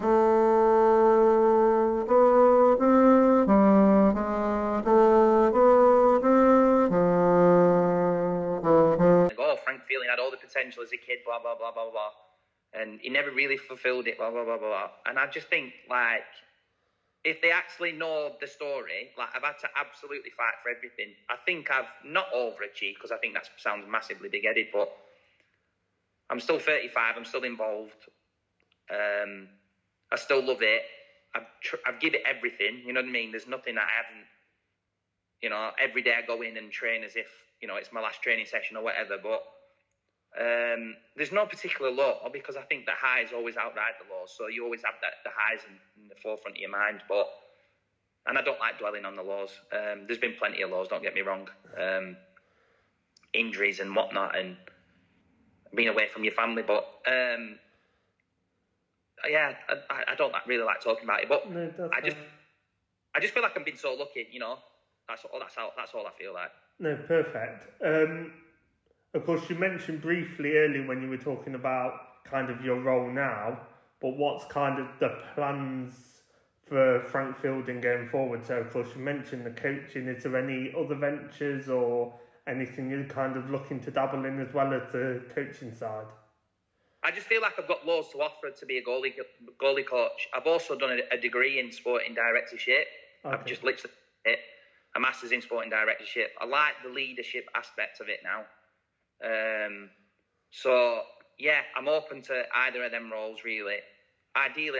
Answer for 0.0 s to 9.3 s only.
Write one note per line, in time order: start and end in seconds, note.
0.00 2.06 A3
2.07 2.76 B3
2.78 3.46 C4
3.46 4.13 G3
4.13 4.82 G#3
4.84 5.52 A3
5.52 6.21 B3
6.21 6.89 C4
6.89 8.61 F3
8.62 8.97 E3
8.97 9.29 F3